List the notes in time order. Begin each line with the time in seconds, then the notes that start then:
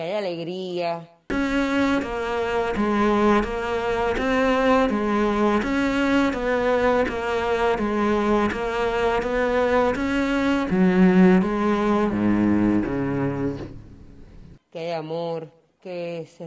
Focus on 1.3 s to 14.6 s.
1.30 C#4
2.02 A#3
2.76 G#3
3.43 A#3
4.18 C4
4.89 G#3
5.62 C#4
6.33 B3
7.08 A#3
7.78 G#3
8.51 A#3
9.22 B3
9.95 C#4
10.70 F#3
11.41 G#3
12.10 G#2
12.85 C#3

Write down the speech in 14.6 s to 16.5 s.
que haya amor, que se